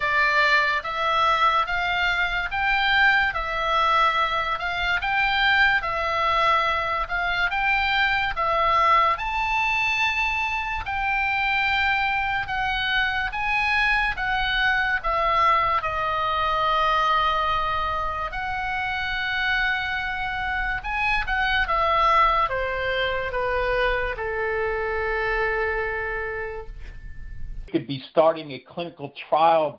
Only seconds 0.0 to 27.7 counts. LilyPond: \new Staff \with { instrumentName = "oboe" } { \time 4/4 \tempo 4 = 72 d''4 e''4 f''4 g''4 | e''4. f''8 g''4 e''4~ | e''8 f''8 g''4 e''4 a''4~ | a''4 g''2 fis''4 |
gis''4 fis''4 e''4 dis''4~ | dis''2 fis''2~ | fis''4 gis''8 fis''8 e''4 c''4 | b'4 a'2. | }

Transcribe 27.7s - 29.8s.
could be starting a clinical trial